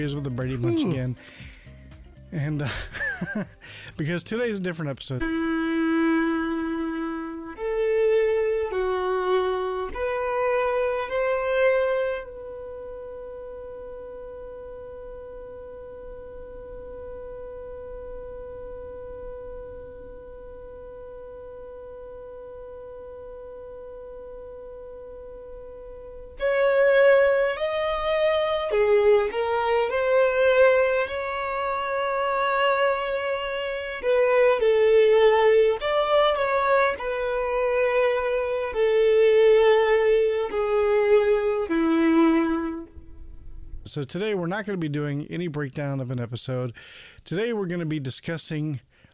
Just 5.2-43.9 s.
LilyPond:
\new Staff \with { instrumentName = "violin" } { \time 4/4 \tempo 4 = 51 e'2 a'4 fis'4 | b'4 c''4 b'2~ | b'1~ | b'1~ |
b'2 cis''4 dis''4 | gis'8 ais'8 c''4 cis''2~ | cis''8 b'8 a'4 d''8 cis''8 b'4~ | b'8 a'4. gis'4 e'4 | }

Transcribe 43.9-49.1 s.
So today we're not going to be doing any breakdown of an episode. Today we're going to be discussing